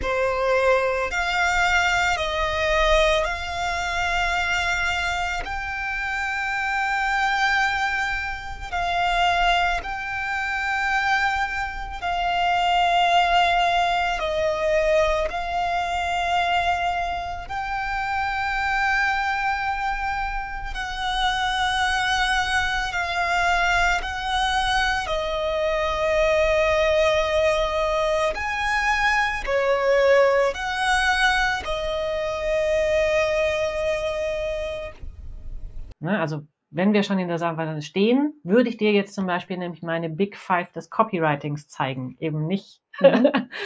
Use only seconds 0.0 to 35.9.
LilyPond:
\new Staff \with { instrumentName = "violin" } { \time 4/4 \tempo 4 = 55 c''4 f''4 dis''4 f''4~ | f''4 g''2. | f''4 g''2 f''4~ | f''4 dis''4 f''2 |
g''2. fis''4~ | fis''4 f''4 fis''4 dis''4~ | dis''2 gis''4 cis''4 | fis''4 dis''2. | }